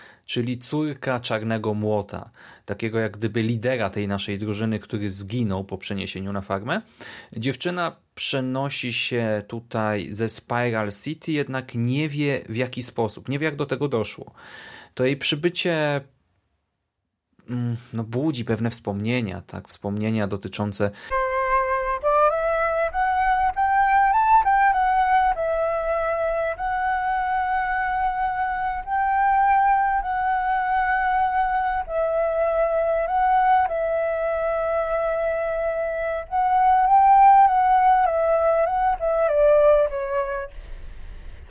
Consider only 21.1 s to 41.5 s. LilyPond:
\new Staff \with { instrumentName = "flute" } { \time 4/4 \tempo 4 = 99 c''4. d''8 e''4 fis''4 | g''4 a''8 g''8 fis''4 e''4~ | e''4 fis''2.~ | fis''8. g''2 fis''4~ fis''16~ |
fis''4.~ fis''16 e''2 fis''16~ | fis''8. e''2.~ e''16~ | e''4 fis''4 g''4 fis''4 | e''4 fis''8 e''8 d''4 cis''4 | }